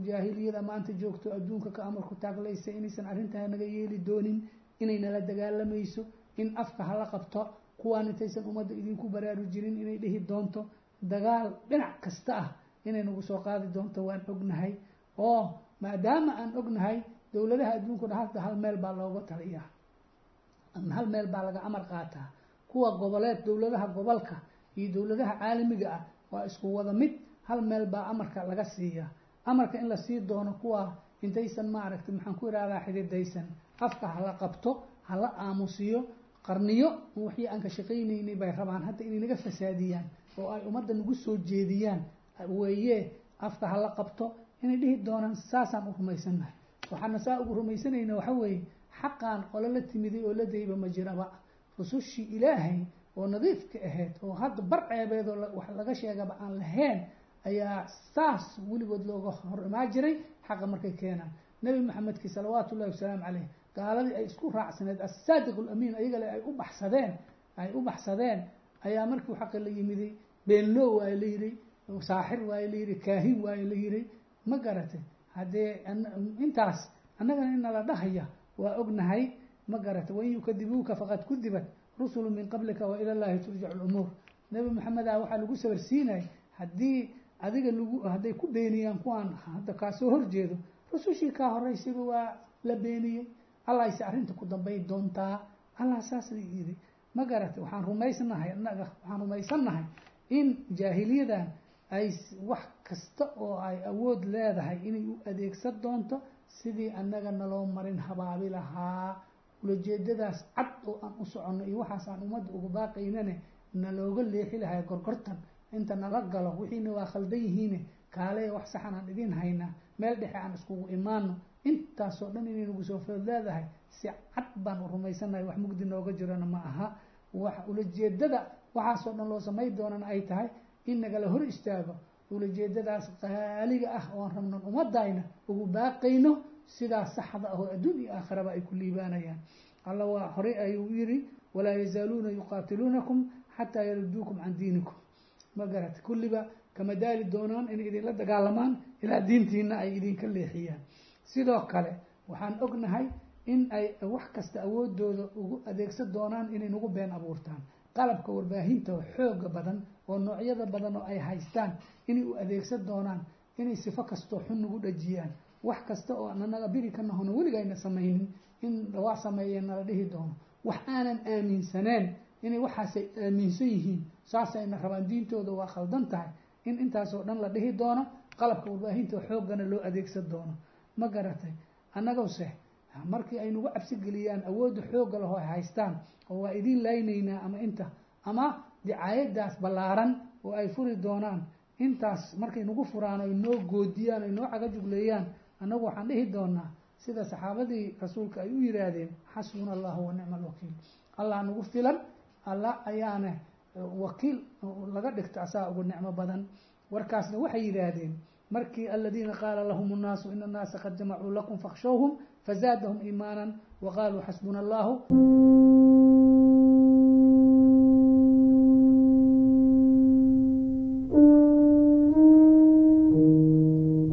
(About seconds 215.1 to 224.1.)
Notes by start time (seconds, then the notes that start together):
215.10 C4
221.13 D4
222.11 D#4
223.11 D#3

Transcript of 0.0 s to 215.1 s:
jaahiliyada maanta joogto adduunka ka amarku taaglaysa inaysan arrintaa naga yeeli doonin inay nala dagaalamayso in afka hala qabto kuwaan intaysan ummadda idinku baraarujinin inay dhihi doonto dagaal dhinac kasta ah inay nagu soo qaadi doonto waan ognahay. Oo maadaama aan ognahay dowladaha adduunkuna hadda hal meel baa looga taliyaa. Hal meel baa laga amar qaataa. Kuwa goboleed dowladaha gobolka iyo dowladaha caalamiga ah waa isku wada mid. Hal meel baa amarka laga siiyaa. Amarka in la sii doono kuwa intaysan maaragtay maxaan ku ihahdaa xididaysan. Afka hala qabto hala aamusiyo qarniyo wixii aan ka shaqaynaynay bay rabaan. Hadda inay naga fasaadiyaan oo ay ummadda nagu soo jeediyaan weeye afka hala qabto inay dhihi doonaan saasaan u rumaysannahay waxaana saa ugu rumaysanayna waxa weeye xaqaan qolo la timiday oo la dayba ma jiraba. Rusushii ilaahay oo nadiifka ahayd oo hadda bar ceebeed oo wax laga sheegaba aan lahayn ayaa saas weligood looga hor imaa jiray xaqa markay keenaan. Nebi maxamedkii salawaatu ullahi wasalaamu caleyh gaaladii ay isku raacsaneed assaadiq lamiin ayagale ay u baxsadeen ay u baxsadeen ayaa markii xaqa la yimiday beenloo waaye la yihi saaxir waaye la yihi kaahin waaye la yihi ma garatay haddee intaas annagana in nala dhahaya waa ognahay ma garatay wain yukadibuuka faqad kudibat rusulu min qablika wa ila llahi turjacu lumuur nebi maxamedah waxaa lagu sabarsiinay haddii adiga lagu hadday ku beeniyaan kuwaan hadda kaa soo horjeedo rusushii kaa horeysayba waa la beeniyey. Allahayse arrinta ku dambay doontaa. Allah saas yidhi ma garatay waxaan rumaysnahay annaga waxaan rumaysannahay in jaahiliyadan ay wax kasta oo ay awood leedahay inay u adeegsan doonto sidii annaga naloo marin habaabi lahaa. Ulajeedadaas cad oo aan u soconno iyo waxaas aan ummadda uga baaqaynane nalooga leexi lahay gorgortan inta nala galo wixiina waa khaldan yihiine. Kaale wax saxan aan idin haynaa meel dhexe aan iskugu imaano intaasoo dhan inay nagu soo food leedahay si cad baan u rumaysanahay wax mugdi nooga jirana ma aha. Wax ulajeedada waxaasoo dhan loo samay doonana ay tahay in nagala hor istaago ulajeedadaas qaaliga ah oon rabnon ummadayna ugu baaqayno sidaas saxda ah oo adduun iyo aakhiraba ay ku liibaanayaan. Alla waa horey ayuu yidhi walaa yazaaluuna yuqaatiluunakum xataa yaruduukum can diinikum. Ma garata kulliba kama daali doonaan inay idinla dagaalamaan ilaa diintiina ay idinka leexiyaan. Sidoo kale waxaan ognahay in ay wax kasta awoodooda ugu adeegsan doonaan inay nagu been abuurtaan. Qalabka warbaahinta xooga badan oo noocyada badan oo ay haystaan inay u adeegsan doonaan inay sifo kastoo xun nagu dhajiyaan. Wax kasta oo anaga biri ka nahona weligayna samaynin in waa sameeyeen nala dhihi doono. Wax aanan aaminsaneen inay waxaasay aaminsan yihiin saasayna rabaan diintooda waa khaldan tahay. In intaasoo dhan la dhihi doono qalabka warbaahinta xoogana loo adeegsan doono. Ma garatay? Annagose markii ay nagu cabsi geliyaan awoodda xoogga laho ay haystaan oo waa idiin laynaynaa ama inta ama dicaayadaas ballaaran oo ay furi doonaan intaas markay nagu furaan ay noo goodiyaan ay noo cagajugleeyaan annagu waxaan dhihi doonaa sida saxaabadii rasuulka ay u yihaahdeen xasbuna allahu wa nicma alwakiil allah nagu filan allah ayaana wakiil laga dhigta asaa ugu nicmo badan warkaasna waxay yidhaahdeen markii aladiina qaala lahum الnaasu in الnaasa qad jamacuu lakum fakhshawhum fazaadahum iimaana waqaaluu xasbuna allahu